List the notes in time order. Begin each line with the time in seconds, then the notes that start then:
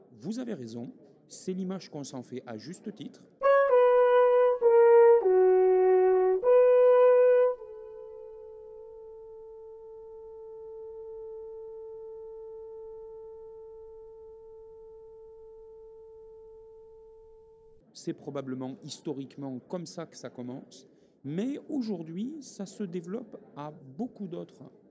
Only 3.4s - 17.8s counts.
3.41 C#5
3.69 B4
4.61 A#4
5.21 F#4
6.42 B4
7.58 A4